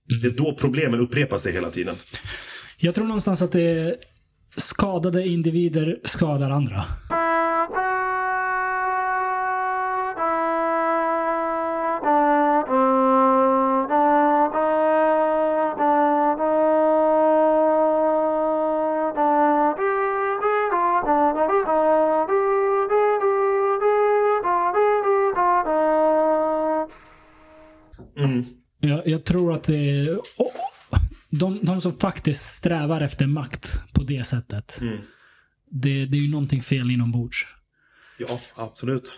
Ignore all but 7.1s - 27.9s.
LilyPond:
\new Staff \with { instrumentName = "trombone" } { \time 4/4 \tempo 4 = 97 e'4 fis'2.~ | fis'4 e'2. | d'4 c'2 d'4 | dis'2 d'4 dis'4~ |
dis'2.~ dis'8 d'8~ | d'8 g'4 gis'8 f'8 d'8 dis'16 g'16 dis'8~ | dis'8 g'4 gis'8 g'4 gis'4 | f'8 gis'8 g'8 f'8 dis'2 | }